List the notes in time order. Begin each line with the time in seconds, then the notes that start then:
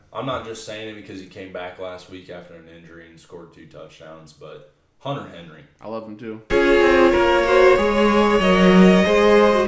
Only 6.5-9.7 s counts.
6.50 C#4 F4 G#4 C#5
6.80 C4
7.11 A#3 A#4
7.47 F#4 C5
7.77 G#3 G#4 C#5
8.39 F#3 A#4 D#5
9.05 G#3 G#4 C5
9.53 F#4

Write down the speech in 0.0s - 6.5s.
I'm not just saying it because he came back last week after an injury and scored two touchdowns, but Hunter Henry, I love him too.